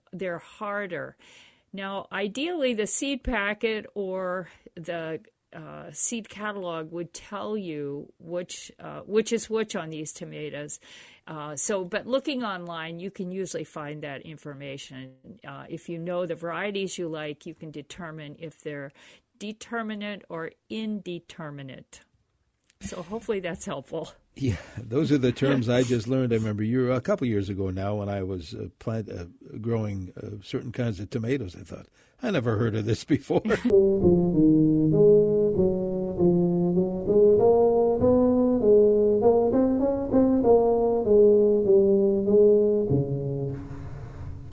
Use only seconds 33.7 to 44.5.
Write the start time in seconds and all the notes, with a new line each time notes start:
33.70 G3
34.02 F3
34.33 D#3
34.92 G#3
35.56 F#3
36.18 F3
36.74 F#3
37.07 G#3
37.38 A#3
38.00 B3
38.60 G#3
39.21 A#3
39.52 C4
39.79 C#4
40.11 C4
40.43 A#3
41.04 G#3
41.65 G3
42.25 G#3
42.89 C#3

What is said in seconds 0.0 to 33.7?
they're harder. Now, ideally, the seed packet or the uh, seed catalog would tell you which uh, which is which on these tomatoes. Uh, so, but looking online, you can usually find that information. Uh, if you know the varieties you like, you can determine if they're determinate or indeterminate. So hopefully that's helpful. Yeah, those are the terms I just learned. I remember you a couple years ago now when I was uh, plant uh, growing uh, certain kinds of tomatoes. I thought I never heard of this before.